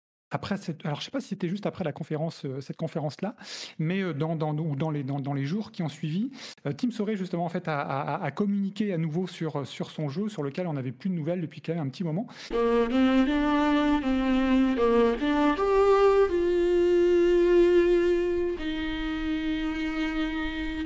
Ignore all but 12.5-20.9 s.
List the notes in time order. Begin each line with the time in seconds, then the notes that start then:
12.52 A#3
12.90 C4
13.26 D4
14.02 C4
14.77 A#3
15.20 D4
15.56 G4
16.29 F4
18.58 D#4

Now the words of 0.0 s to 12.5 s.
après cette, alors je sais pas si c'était juste après la conférence, euh, cette conférence-là, mais dans, dans, dans, les, dans, dans, les jours qui ont suivi, Tim Sorey justement en fait a, a, a, communiqué à nouveau sur, sur son jeu, sur lequel on n'avait plus de nouvelles depuis quand même un petit moment.